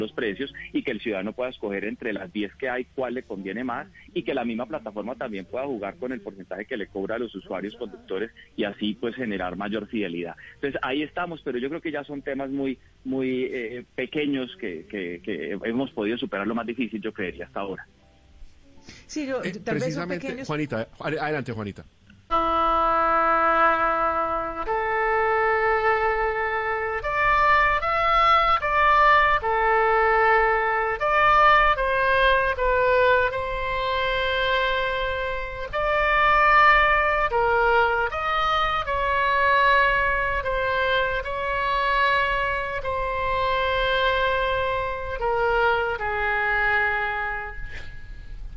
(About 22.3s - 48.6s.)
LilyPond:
\new Staff \with { instrumentName = "oboe" } { \time 4/4 \tempo 4 = 76 e'2. a'4~ | a'2 d''4 e''4 | d''4 a'2 d''4 | c''4 b'4 c''2~ |
c''4 d''2 ais'4 | dis''4 cis''2 c''4 | cis''2 c''2~ | c''4 ais'4 gis'2 | }